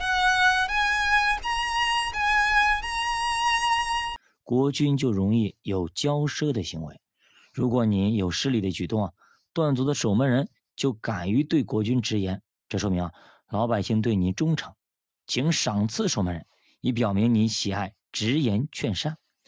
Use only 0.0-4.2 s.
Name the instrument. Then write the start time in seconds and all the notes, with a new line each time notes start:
violin
0.00 F#5
0.68 G#5
1.42 A#5
2.13 G#5
2.82 A#5